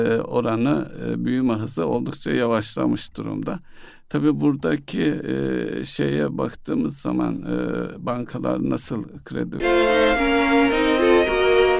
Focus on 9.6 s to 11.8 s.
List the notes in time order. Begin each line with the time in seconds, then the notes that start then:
9.60 A3 F4 C5 F5
9.88 D#4
10.15 A#3 C#4 A#4
10.70 C4 D#4 D#5
10.97 F4 A4
11.24 A#3 F#4 A#4